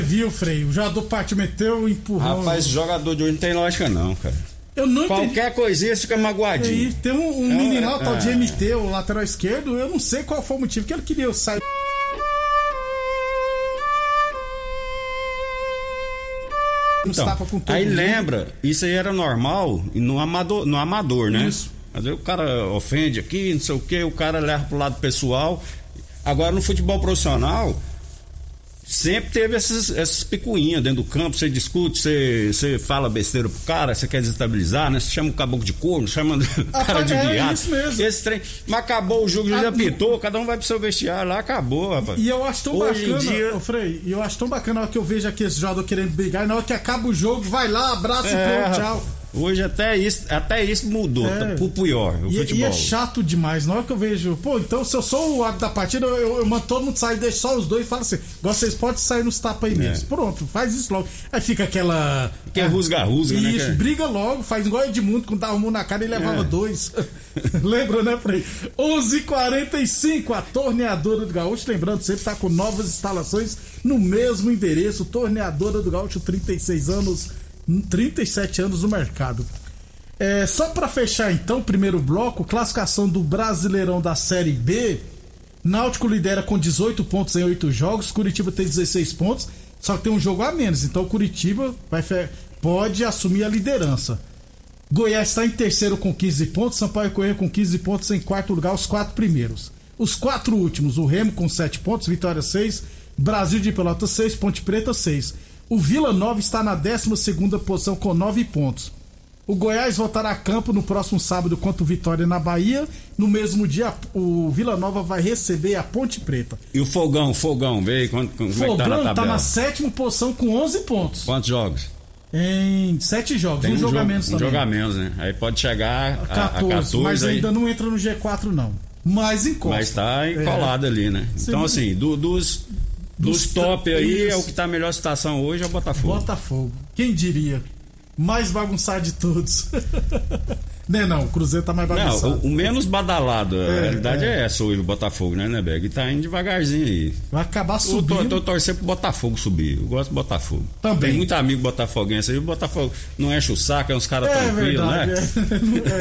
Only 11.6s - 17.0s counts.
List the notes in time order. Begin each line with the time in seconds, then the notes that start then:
11.60 C#5
12.18 D5
12.71 C5
13.78 D5
14.32 C5
16.50 D5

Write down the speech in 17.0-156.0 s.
nos Então, tapas com todo aí mundo. lembra, isso aí era normal no amador, no amador né? Isso. Às vezes o cara ofende aqui, não sei o que, o cara leva pro lado pessoal. Agora no futebol profissional, sempre teve essas, essas picuinhas dentro do campo, você discute, você, você fala besteira pro cara, você quer desestabilizar, né? Você chama o caboclo de corno, chama o cara de é viado. isso mesmo. Esse trem. Mas acabou o jogo, já apitou, cada um vai pro seu vestiário lá, acabou, rapaz. E eu acho tão Hoje bacana, dia- Frei, e eu acho tão bacana na hora que eu vejo aqui esse jogador querendo brigar, e na hora que acaba o jogo, vai lá, abraça e É, pronto, tchau. Hoje até isso, até isso mudou, É. tá pro pior, o E, e futebol. é chato demais. Na hora que eu vejo, pô, então se eu sou o árbitro da partida, eu, eu, eu mando todo mundo sair, deixo só os dois e falo assim: vocês podem sair nos tapas aí mesmo. Pronto, faz isso logo. Aí fica aquela. Que é rusga-rusga, né, Isso, é- briga logo, faz igual Edmundo, quando dava um na cara e levava É. dois. Lembra, né, Frei? 11:45 a Torneadora do Gaúcho. Lembrando, sempre tá com novas instalações no mesmo endereço. Torneadora do Gaúcho, 36 anos, 37 anos no mercado. É, só pra fechar então, primeiro bloco, classificação do Brasileirão da Série B. Náutico lidera com 18 pontos em 8 jogos, Curitiba tem 16 pontos, só que tem um jogo a menos, então o Curitiba vai, pode assumir a liderança. Goiás está em terceiro com 15 pontos, Sampaio Correia com 15 pontos em quarto lugar, os quatro primeiros. Os quatro últimos, o Remo com 7 pontos, Vitória 6, Brasil de Pelotas 6, Ponte Preta 6. O Vila Nova está na 12 segunda posição com 9 pontos. O Goiás voltará a campo no próximo sábado contra o Vitória na Bahia. No mesmo dia, o Vila Nova vai receber a Ponte Preta. E o Fogão, Fogão, veio, como, é tá na Fogão tá tabela? na sétima posição com 11 pontos. Quantos jogos? Em sete jogos, Tem um, jogo a menos um também. jogo a menos, né? Aí pode chegar a, a 14, 14, mas aí, ainda não entra no G4 não. Mas encosta. mas tá encolado ali, né? Sim. Então, assim, do- dos, dos, Dos top to- aí, é isso. o que tá a melhor situação hoje é o Botafogo. Botafogo. Quem diria? Mais bagunçado de todos. né não, o Cruzeiro tá mais Não, bagunçado. o, o menos badalado, a É, realidade é. é. essa hoje, o Botafogo, né, Nebeg? E tá indo devagarzinho aí. Vai acabar Eu tô, subindo. tô torcendo pro Botafogo subir. Eu gosto do Botafogo. Também. Tem muito amigo botafoguense aí. O Botafogo não enche o saco, é uns caras É tranquilos, verdade. né?